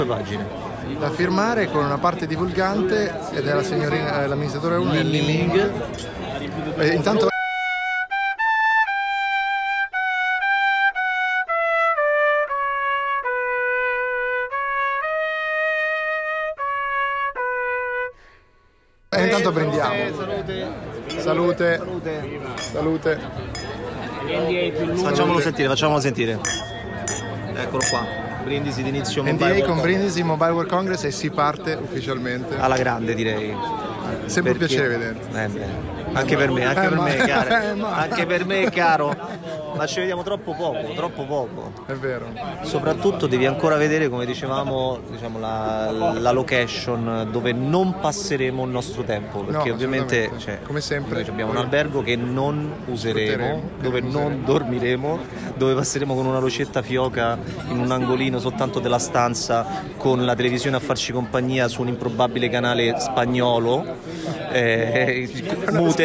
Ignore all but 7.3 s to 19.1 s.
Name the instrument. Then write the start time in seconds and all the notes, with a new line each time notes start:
trumpet
7.30 F#5
8.10 G5
8.38 A5
8.86 G5
9.92 F#5
10.40 G5
10.94 F#5
11.47 E5
11.95 D5
12.48 C#5
13.23 B4
14.50 C#5
15.01 D#5
16.57 C#5
17.36 B4